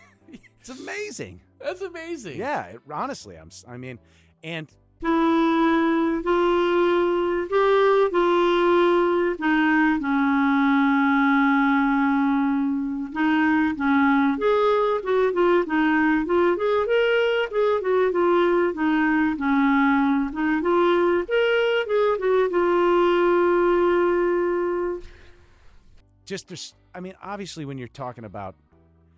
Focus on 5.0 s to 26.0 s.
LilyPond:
\new Staff \with { instrumentName = "clarinet" } { \time 4/4 \tempo 4 = 96 e'2 f'2 | g'4 f'2 dis'4 | cis'1~ | cis'4 dis'4 cis'4 gis'4 |
fis'8 f'8 dis'4 f'8 gis'8 ais'4 | gis'8 fis'8 f'4 dis'4 cis'4~ | cis'8 dis'8 f'4 ais'4 gis'8 fis'8 | f'1 | }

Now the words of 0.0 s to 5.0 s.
it's amazing. That's amazing. Yeah, it, honestly, I'm. I mean, and